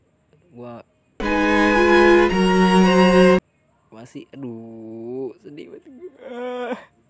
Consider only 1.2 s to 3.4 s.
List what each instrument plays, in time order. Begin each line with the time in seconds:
1.20 cello G#3, viola D#4, violin B4 G#5
1.75 viola F4
2.28 cello F#3, viola F#4, violin A#4 A#5
2.85 violin C5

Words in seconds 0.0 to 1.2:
Gue